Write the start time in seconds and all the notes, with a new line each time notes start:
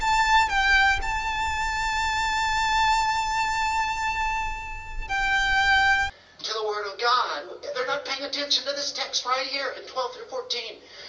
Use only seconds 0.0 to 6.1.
0.00 A5
0.49 G5
1.01 A5
5.08 G5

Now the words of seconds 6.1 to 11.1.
to the Word of God. They're not paying attention to this text right here in 12 through 14.